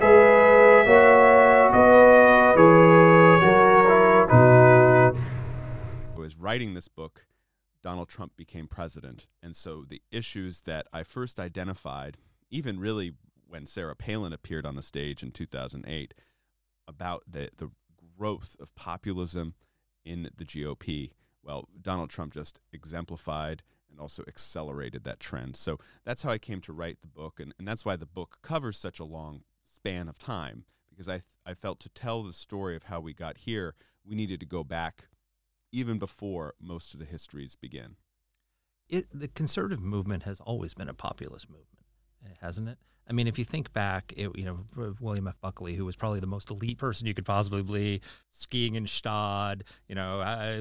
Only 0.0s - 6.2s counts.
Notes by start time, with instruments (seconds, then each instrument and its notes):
0.00 tuba G#3, trombone G#4, horn B4, trumpet E5
0.85 tuba A#3, trombone F#4, horn C#5
1.72 tuba B3, horn B4, trumpet D#5
2.54 tuba E3, trombone G#4, trumpet C#5
3.41 tuba F#3, trombone F#4, horn A#4
3.88 trombone E4
4.28 tuba B2, trombone D#4, horn F#4, trumpet B4